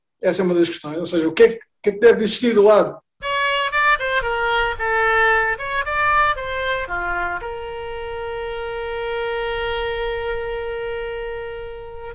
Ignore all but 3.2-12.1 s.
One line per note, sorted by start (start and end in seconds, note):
3.21 3.71 C#5
3.71 3.98 D5
3.99 4.22 C5
4.22 4.75 A#4
4.78 5.57 A4
5.58 5.85 C#5
5.85 6.36 D5
6.36 6.87 C5
6.87 7.40 F4
7.41 12.14 A#4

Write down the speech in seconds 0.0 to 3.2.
Essa é uma das questões. Ou seja, o que é que, que, é que deve existir do lado